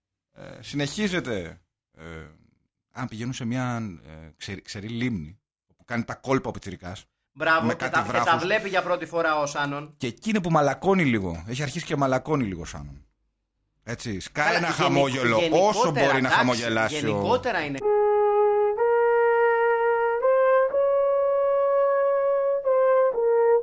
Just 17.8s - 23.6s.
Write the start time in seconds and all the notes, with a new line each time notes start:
17.80 G#4
18.76 A#4
20.21 C5
20.70 C#5
22.63 C5
23.14 A#4